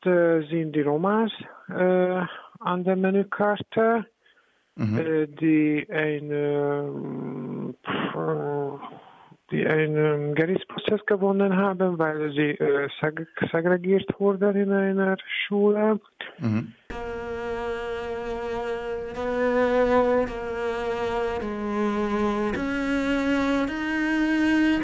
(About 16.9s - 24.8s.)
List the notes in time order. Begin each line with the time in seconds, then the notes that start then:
16.90 A#3
19.15 B3
20.28 A#3
21.40 G#3
22.55 C#4
23.68 D#4